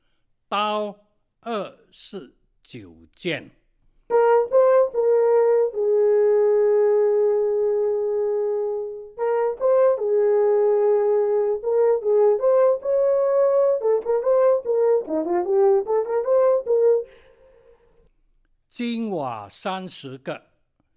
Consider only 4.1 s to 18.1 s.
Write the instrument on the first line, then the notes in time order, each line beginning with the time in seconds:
horn
4.10 A#4
4.51 C5
4.94 A#4
5.73 G#4
9.17 A#4
9.60 C5
9.98 G#4
11.63 A#4
12.02 G#4
12.39 C5
12.82 C#5
13.81 A4
14.05 A#4
14.22 C5
14.65 A#4
15.07 D#4
15.25 F4
15.44 G4
15.86 A4
16.05 A#4
16.24 C5
16.66 A#4